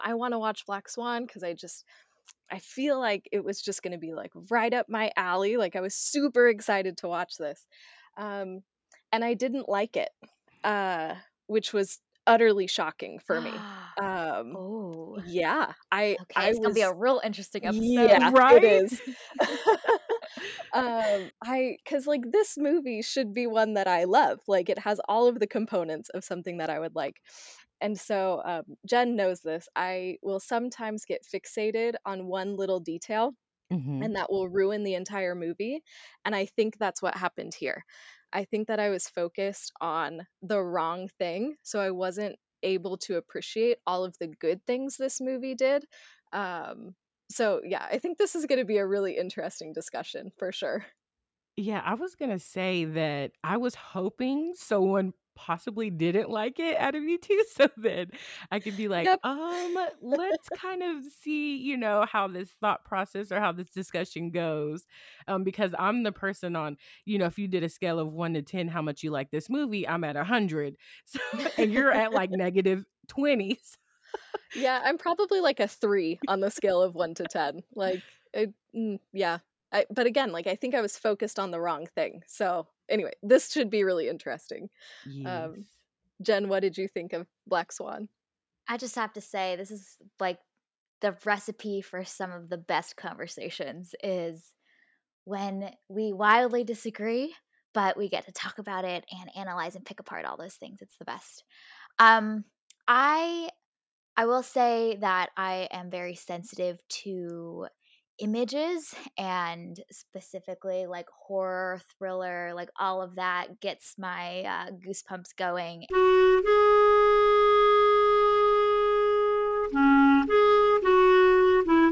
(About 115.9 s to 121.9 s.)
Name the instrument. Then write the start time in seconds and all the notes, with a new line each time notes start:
clarinet
115.90 F#4
116.42 G#4
119.71 C#4
120.26 G#4
120.82 F#4
121.64 E4